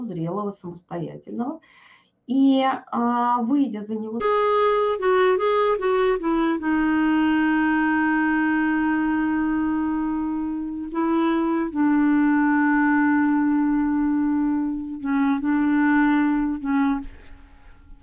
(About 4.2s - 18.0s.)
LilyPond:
\new Staff \with { instrumentName = "clarinet" } { \time 4/4 \tempo 4 = 150 gis'2 fis'4 gis'4 | fis'4 e'4 dis'2~ | dis'1~ | dis'1~ |
dis'8. e'2 d'4~ d'16~ | d'1~ | d'2. cis'4 | d'2. cis'4 | }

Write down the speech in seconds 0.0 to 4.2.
зрелого, самостоятельного, и, а, выйдя за него